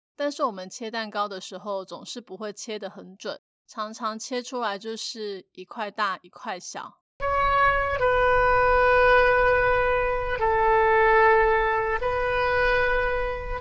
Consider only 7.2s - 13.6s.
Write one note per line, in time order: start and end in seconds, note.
7.20 7.99 C#5
7.99 10.39 B4
10.39 11.99 A4
12.01 13.60 B4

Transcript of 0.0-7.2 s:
但是我们切蛋糕的时候总是不会切得很准，常常切出来就是一块大一块小。